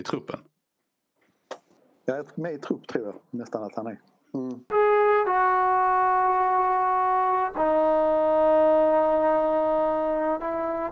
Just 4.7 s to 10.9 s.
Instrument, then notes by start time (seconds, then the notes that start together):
trombone
4.70 G#4
5.26 F#4
7.57 D#4
10.40 E4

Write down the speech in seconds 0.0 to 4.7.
truppen. Ja, med i trupp tror jag nästan att han är. Mm.